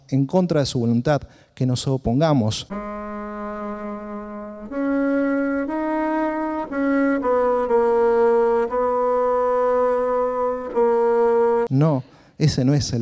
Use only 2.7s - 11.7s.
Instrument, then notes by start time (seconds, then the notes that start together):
bassoon
2.70 G#3
4.70 C#4
5.67 D#4
6.70 C#4
7.21 B3
7.68 A#3
8.69 B3
10.74 A#3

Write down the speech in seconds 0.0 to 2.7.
en contra de su voluntad, que nos opongamos.